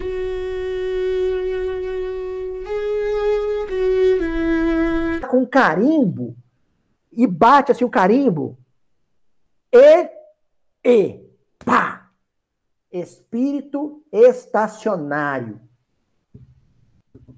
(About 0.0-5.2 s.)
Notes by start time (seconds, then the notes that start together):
0.00 F#4
2.65 G#4
3.69 F#4
4.19 E4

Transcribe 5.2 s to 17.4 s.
com um carimbo e bate assim o carimbo. E, e, pá! Espírito estacionário.